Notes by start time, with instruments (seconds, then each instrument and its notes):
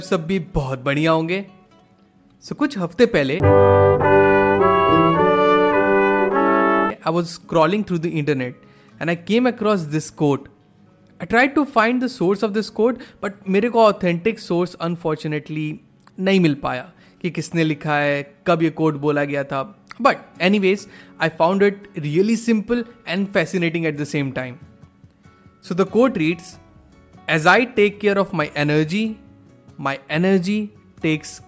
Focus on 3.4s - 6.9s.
3.40 tuba G2, trombone B3, horn D4, trumpet G4
3.98 tuba G3, trombone D4, horn G4, trumpet B4
4.57 tuba F#3, trombone E4, trumpet C#5
4.88 tuba E3
5.13 tuba F#3, trombone D4, horn A4, trumpet D5
5.72 tuba G3, horn G4, trumpet B4
6.17 horn F#4
6.31 trombone C#4, horn E4, trumpet A4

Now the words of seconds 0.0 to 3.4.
सब भी बहुत बढ़िया होंगे सो so, कुछ हफ़्ते पहले